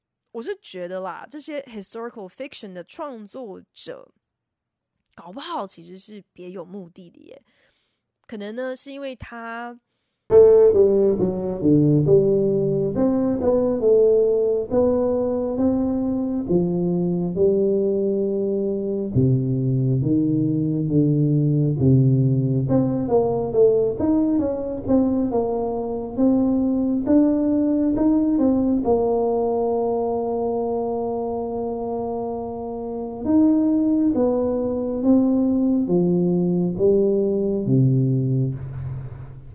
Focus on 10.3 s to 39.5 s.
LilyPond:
\new Staff \with { instrumentName = "tuba" } { \time 4/4 \tempo 4 = 68 a8 g8 fis8 d8 g4 c'8 b8 | a4 b4 c'4 f4 | g2 c4 dis4 | d4 c4 c'8 ais8 a8 dis'8 |
cis'8 c'8 ais4 c'4 d'4 | dis'8 c'8 ais2.~ | ais2 dis'4 b4 | c'4 f4 g4 c4 | }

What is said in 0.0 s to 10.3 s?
我是觉得啦，这些 historical fiction 的创作者。搞不好其实是别有目的的耶，可能呢是因为他